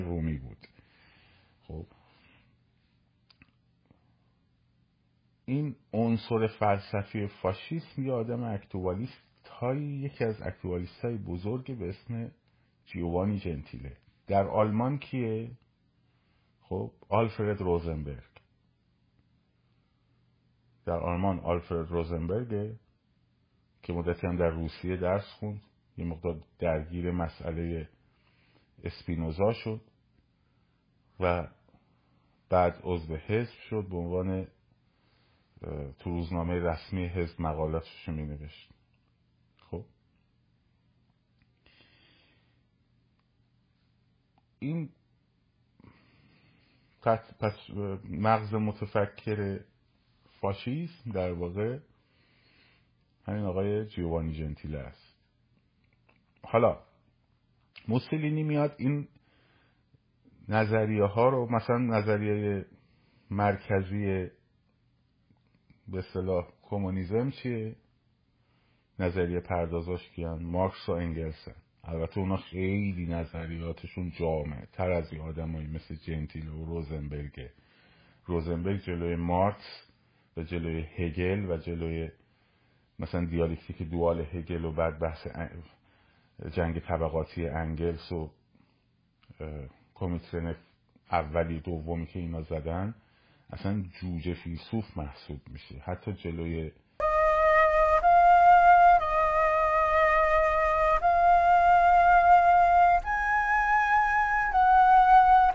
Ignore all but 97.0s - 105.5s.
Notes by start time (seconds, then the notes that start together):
97.00 D#5
98.01 F5
98.99 D#5
101.01 F5
103.03 G#5
104.51 F#5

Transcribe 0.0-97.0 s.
رومی بود. خب. این عنصر فلسفی فاشیسم یه آدم اکتوالیست های یکی از اکتوالیست های بزرگ به اسم جیوانی جنتیله. در آلمان کیه؟ خب آلفرد روزنبرگ. در آلمان آلفرد روزنبرگه که مدتی هم در روسیه درس خوند. یه مقدار درگیر مسئله اسپینوزا شد و بعد عضو حزب شد به عنوان تو روزنامه رسمی حزب مقالاتش می نوشت خب؟ این پس مغز متفکر فاشیسم در واقع همین آقای جیوانی جنتیله است. حالا موسولینی میاد این نظریه ها رو مثلا نظریه مرکزی به صلاح کمونیسم چیه؟ نظریه پردازاش کیان؟ مارکس و انگلسن البته اونا خیلی نظریاتشون جامعه تر از این آدمایی مثل جنتیل و روزنبرگه روزنبرگ جلوی مارکس و جلوی هگل و جلوی مثلا دیالکتیک دوال هگل و بعد بحث جنگ طبقاتی انگلس و کمیترن اولی دومی که اینا زدن اصلا جوجه فیلسوف محسوب میشه. حتی جلوی